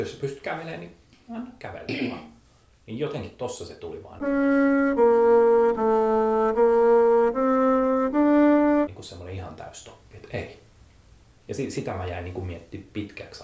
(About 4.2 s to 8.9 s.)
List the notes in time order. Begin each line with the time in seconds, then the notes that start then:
4.20 C#4
4.95 A#3
5.75 A3
6.54 A#3
7.33 C4
8.11 D4